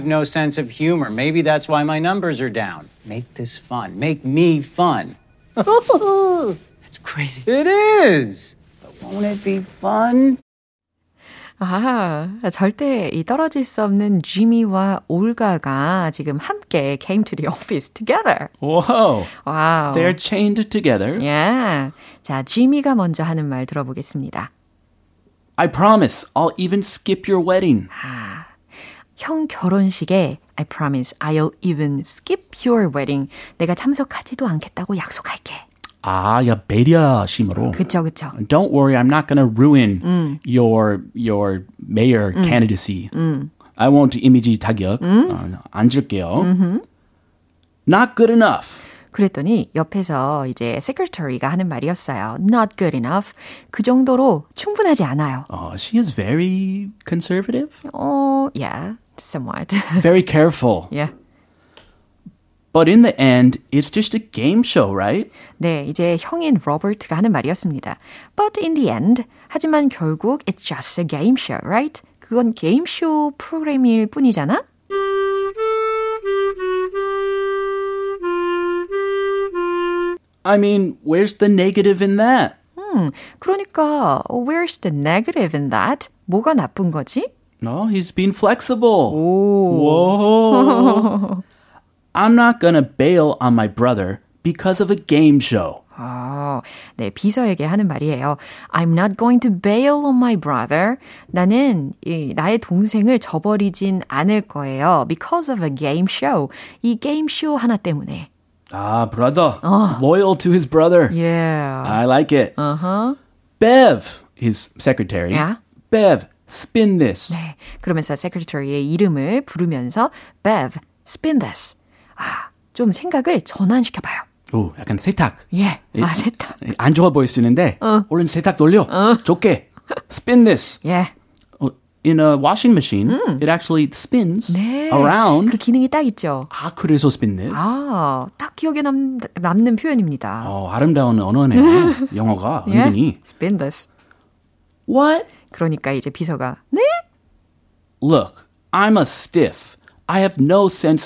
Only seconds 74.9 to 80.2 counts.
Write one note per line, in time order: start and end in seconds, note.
74.90 75.54 G4
75.54 76.20 A4
76.22 76.55 G4
76.55 76.88 F#4
76.91 78.19 G4
78.19 78.85 F4
78.88 79.50 G4
79.50 80.16 F4